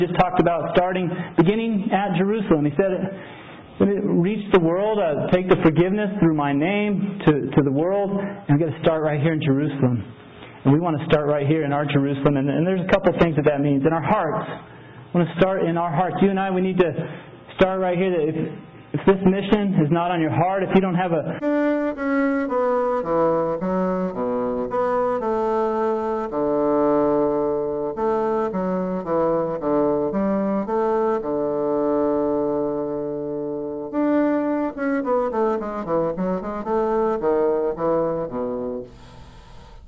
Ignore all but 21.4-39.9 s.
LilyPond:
\new Staff \with { instrumentName = "bassoon" } { \time 4/4 \tempo 4 = 110 d'4 cis'4 b4 e4 | fis4 b,4 b4 a4~ | a4 d2. | a4 fis4 e4 d4 |
g4 a4 d2~ | d2. d'4~ | d'8 cis'8 b8 a8 gis8 e8 fis8 gis8 | a4 dis4 e4 b,4 | }